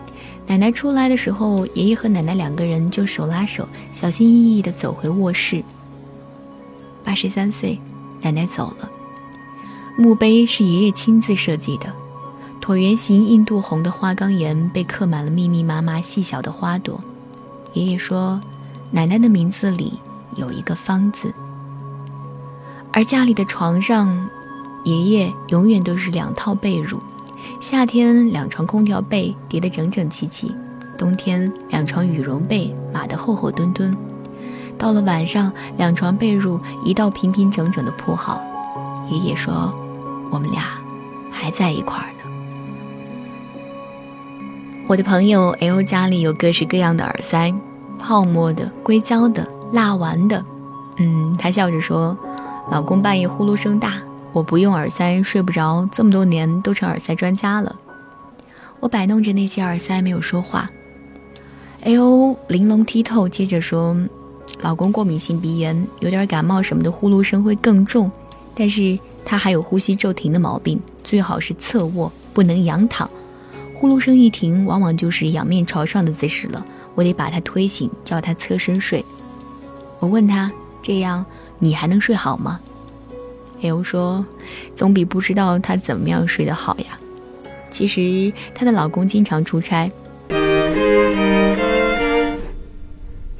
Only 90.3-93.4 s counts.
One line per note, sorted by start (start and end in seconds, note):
90.30 90.72 D#3
90.30 91.97 D#4
90.30 90.71 G4
90.30 90.72 D#5
90.73 91.13 G#3
90.73 91.14 G#4
90.73 91.14 C5
91.13 91.54 G3
91.13 91.55 A#4
91.13 91.55 D#5
91.55 91.96 A3
91.55 91.96 C5
91.55 92.39 F5
91.96 92.38 A#3
91.96 92.39 D4
91.96 92.37 A#4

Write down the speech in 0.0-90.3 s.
奶奶出来的时候，爷爷和奶奶两个人就手拉手，小心翼翼地走回卧室。八十三岁，奶奶走了。墓碑是爷爷亲自设计的，椭圆形印度红的花岗岩被刻满了密密麻麻细小的花朵。爷爷说，奶奶的名字里有一个“方”字。而家里的床上。爷爷永远都是两套被褥，夏天两床空调被叠得整整齐齐，冬天两床羽绒被码得厚厚墩墩。到了晚上，两床被褥一道平平整整的铺好。爷爷说：“我们俩还在一块儿。” 我的朋友 L 家里有各式各样的耳塞，泡沫的、硅胶的、蜡丸的。嗯，他笑着说：“老公半夜呼噜声大。”我不用耳塞睡不着，这么多年都成耳塞专家了。我摆弄着那些耳塞，没有说话。哎呦，玲珑剔透。接着说，老公过敏性鼻炎，有点感冒什么的，呼噜声会更重。但是他还有呼吸骤停的毛病，最好是侧卧，不能仰躺。呼噜声一停，往往就是仰面朝上的姿势了。我得把他推醒，叫他侧身睡。我问他：“这样你还能睡好吗？” L 说：“总比不知道他怎么样睡得好呀。”其实她的老公经常出差。